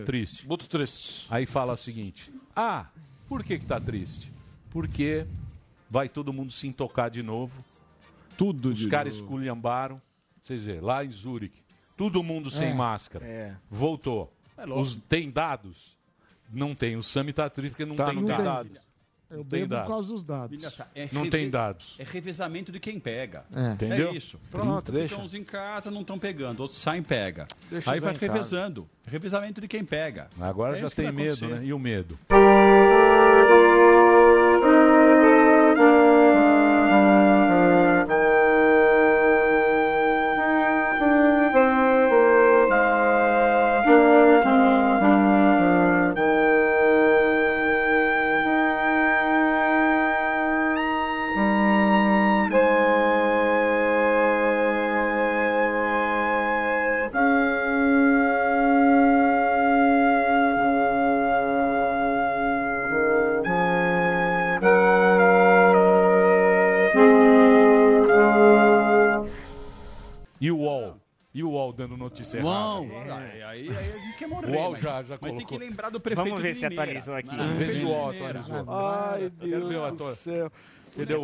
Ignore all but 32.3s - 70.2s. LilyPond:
<<
  \new Staff \with { instrumentName = "trumpet" } { \time 4/4 \tempo 4 = 52 d''2 dis''4 f''4~ | f''4 g''2.~ | g''4 f''2. | g''1 |
ais''4. gis''2~ gis''8~ | gis''4. f''2~ f''8~ | f''2. gis''4 | fis''8 f''8 dis''2 f''4 | }
  \new Staff \with { instrumentName = "saxophone" } { \time 4/4 ais'2~ ais'8 a'8 ais'4~ | ais'1 | c''2 ais'2~ | ais'1~ |
ais'4. c''2~ c''8~ | c''4. gis'2~ gis'8~ | gis'1 | ais'2 gis'2 | }
  \new Staff \with { instrumentName = "saxophone" } { \time 4/4 g'4 f'4 dis'4 d'4~ | d'4 dis'2.~ | dis'2 d'8 c'8 d'4 | dis'1~ |
dis'1~ | dis'4. cis'2~ cis'8~ | cis'1~ | cis'2 c'4 gis4 | }
  \new Staff \with { instrumentName = "bassoon" } { \time 4/4 g8 a8 ais4 c'4 ais8 gis8 | g8 f8 dis2 dis'8 d'8 | c'8 ais8 gis4 ais8 gis8 g8 f8 | dis2 dis'2~ |
dis'8 g4 gis2~ gis8~ | gis4. cis'2~ cis'8~ | cis'8 cis2 dis8 f4 | fis2 gis4 cis4 | }
>>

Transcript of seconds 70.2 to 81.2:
E o UOL? E o UOL dando notícia Uau, errada? aí, aí, aí a gente quer morrer. O UOL mas, já- já mas tem colocou. que lembrar do prefeito Vamos ver de se atualizou aqui. Não, Vê se o UOL atualizou. Ai, Eu quero ver o Deus ator. do céu. Entendeu?